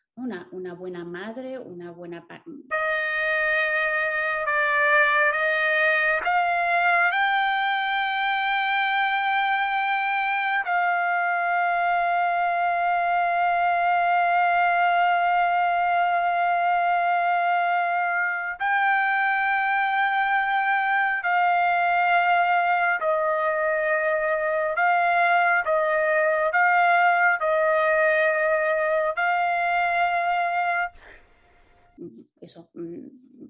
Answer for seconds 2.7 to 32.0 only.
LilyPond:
\new Staff \with { instrumentName = "trumpet" } { \time 4/4 \tempo 4 = 68 dis''2 d''4 dis''4 | f''4 g''2.~ | g''4 f''2.~ | f''1~ |
f''2 g''2~ | g''4 f''2 dis''4~ | dis''4 f''4 dis''4 f''4 | dis''2 f''2 | }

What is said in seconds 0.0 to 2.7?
Una, una buena madre, una buena